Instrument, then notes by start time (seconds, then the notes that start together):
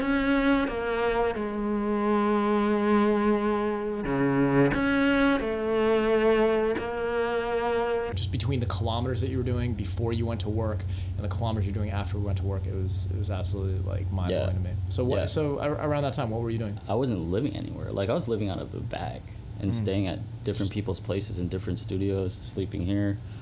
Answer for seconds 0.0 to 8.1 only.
cello
0.00 C#4
0.67 A#3
1.34 G#3
4.04 C#3
4.74 C#4
5.40 A3
6.78 A#3